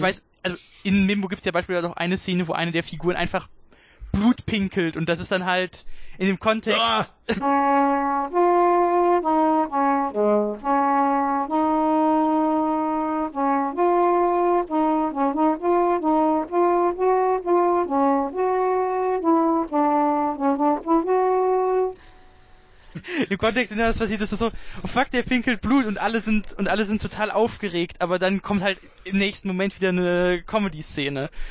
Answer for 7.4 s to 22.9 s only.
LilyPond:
\new Staff \with { instrumentName = "saxophone" } { \time 4/4 \tempo 4 = 132 cis'2 f'2 | dis'4 cis'4 gis4 cis'4~ | cis'4 dis'2.~ | dis'4 cis'4 f'2 |
dis'4 cis'8 dis'8 f'4 dis'4 | f'4 fis'4 f'4 cis'4 | fis'2 e'4 d'4~ | d'8 cis'8 d'8 e'8 fis'2 | }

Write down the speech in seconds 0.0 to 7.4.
Ich weiß, also in Mimbo gibt es ja beispielsweise auch eine Szene, wo eine der Figuren einfach Blut pinkelt und das ist dann halt in dem Kontext, Ah.